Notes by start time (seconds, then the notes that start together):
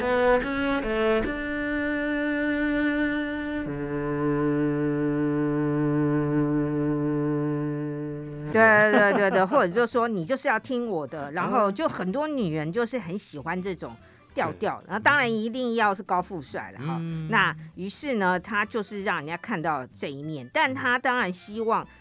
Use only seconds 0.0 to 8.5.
0.00 B3
0.42 C#4
0.82 A3
1.24 D4
3.66 D3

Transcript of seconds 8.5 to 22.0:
对对对对，或者就是说你就是要听我的， 然后就很多女人就是很喜欢这种。调调，然后当然一定要是高富帅了哈。嗯、那于是呢，他就是让人家看到这一面，但他当然希望